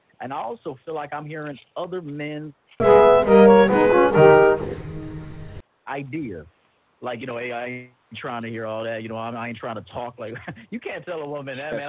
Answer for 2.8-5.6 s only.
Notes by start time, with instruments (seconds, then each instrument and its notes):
2.80 double bass G#3, trombone B3, saxophone G#4, clarinet E5
3.24 double bass G3, trombone A#3, saxophone A#4, clarinet D#5
3.47 clarinet C#5
3.66 double bass G#3, trombone B3, saxophone D#4, clarinet B4
3.88 trombone C#4, saxophone F4
4.11 double bass D#3, trombone D#4, saxophone G4, clarinet A#4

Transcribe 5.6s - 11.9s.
ideas. Like, you know, hey, I ain't trying to hear all that. You know, I'm, I ain't trying to talk like you can't tell a woman that, That's man.